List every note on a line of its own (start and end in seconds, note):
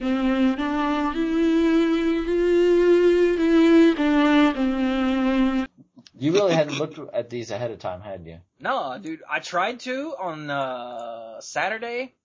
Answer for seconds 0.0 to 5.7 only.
0.01 0.57 C4
0.57 1.14 D4
1.14 2.26 E4
2.26 3.37 F4
3.37 3.94 E4
3.97 4.53 D4
4.54 5.66 C4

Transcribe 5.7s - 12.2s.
You really hadn't looked at these ahead of time, had you? No, dude, I tried to on uh, Saturday.